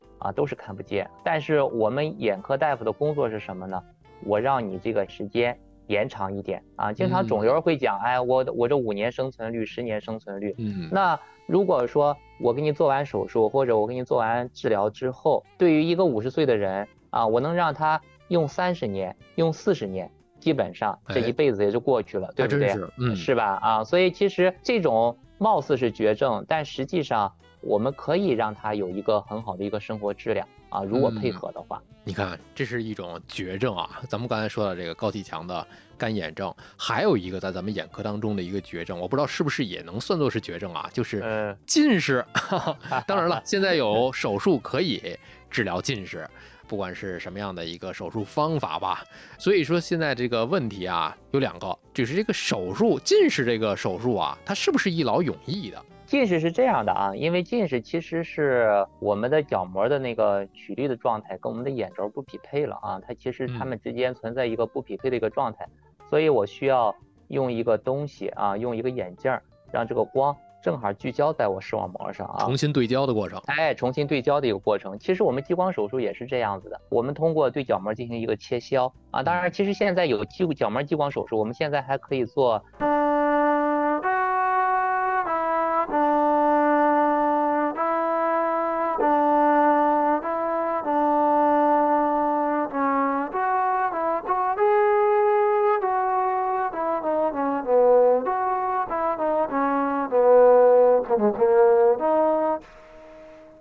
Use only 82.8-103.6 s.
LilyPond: \new Staff \with { instrumentName = "trombone" } { \time 4/4 \tempo 4 = 97 d'2 fis'2 | e'4 d'2. | e'2 d'2 | e'4 d'2. |
cis'4 fis'4 e'8 fis'8 gis'4~ | gis'4 fis'4. e'8 dis'8 cis'8 | b4 fis'4 e'8 dis'8 cis'4 | b4. ais16 gis16 ais4 dis'4 | }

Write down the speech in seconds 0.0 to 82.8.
啊，都是看不见。但是我们眼科大夫的工作是什么呢？我让你这个时间延长一点啊。经常肿瘤会讲，哎，我我这五年生存率，十年生存率。嗯。那如果说我给你做完手术，或者我给你做完治疗之后，对于一个五十岁的人啊，我能让他用三十年，用四十年，基本上这一辈子也就过去了，对不对？嗯，是吧？啊，所以其实这种貌似是绝症，但实际上。我们可以让他有一个很好的一个生活质量啊，如果配合的话。你看，这是一种绝症啊！咱们刚才说的这个高启强的干眼症，还有一个在咱们眼科当中的一个绝症，我不知道是不是也能算作是绝症啊？就是近视。当然了，现在有手术可以治疗近视，不管是什么样的一个手术方法吧。所以说，现在这个问题啊，有两个，就是这个手术近视这个手术啊，它是不是一劳永逸的？近视是这样的啊，因为近视其实是我们的角膜的那个曲率的状态跟我们的眼轴不匹配了啊，它其实它们之间存在一个不匹配的一个状态，所以我需要用一个东西啊，用一个眼镜儿让这个光正好聚焦在我视网膜上啊，重新对焦的过程，哎，重新对焦的一个过程。其实我们激光手术也是这样子的，我们通过对角膜进行一个切削啊，当然，其实现在有激角膜激光手术，我们现在还可以做